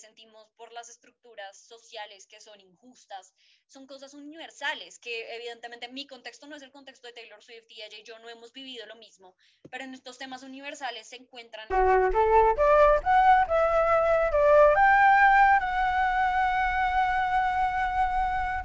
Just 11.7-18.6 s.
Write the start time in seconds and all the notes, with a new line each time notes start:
11.70 F#4
12.13 A4
12.57 D5
13.03 F#5
13.47 E5
14.32 D5
14.75 G5
15.59 F#5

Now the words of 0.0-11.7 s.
sentimos por las estructuras sociales que son injustas, son cosas universales que evidentemente mi contexto no es el contexto de Taylor Swift y ella yo no hemos vivido lo mismo, pero en estos temas universales se encuentran